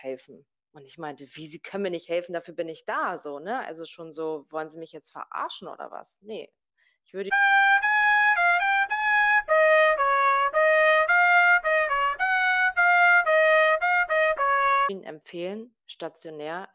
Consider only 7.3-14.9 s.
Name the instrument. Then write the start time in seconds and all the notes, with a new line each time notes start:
trumpet
7.30 G5
7.81 G#5
8.36 F5
8.59 G5
8.89 G#5
9.48 D#5
9.97 C#5
10.53 D#5
11.07 F5
11.63 D#5
11.88 C#5
12.19 F#5
12.76 F5
13.25 D#5
13.80 F5
14.09 D#5
14.37 C#5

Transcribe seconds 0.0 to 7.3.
helfen. Und ich meinte, wie, Sie können mir nicht helfen, dafür bin ich da, so, ne? Also schon so, wollen Sie mich jetzt verarschen oder was? Nee, ich würde